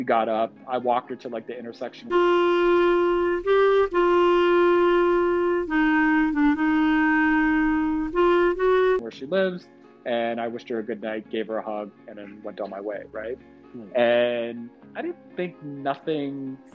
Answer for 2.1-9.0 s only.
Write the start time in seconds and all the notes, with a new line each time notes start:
2.10 F4
3.44 G4
3.91 F4
5.67 D#4
6.32 D4
6.54 D#4
8.12 F4
8.55 F#4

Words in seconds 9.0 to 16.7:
where she lives, and I wished her a good night, gave her a hug, and then went on my way. Right. Hmm. And I didn't think nothing